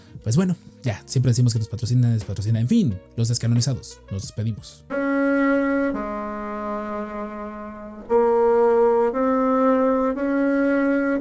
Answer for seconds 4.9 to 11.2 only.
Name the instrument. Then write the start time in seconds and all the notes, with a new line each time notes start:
bassoon
4.90 C#4
5.92 G#3
8.09 A#3
9.12 C4
10.14 C#4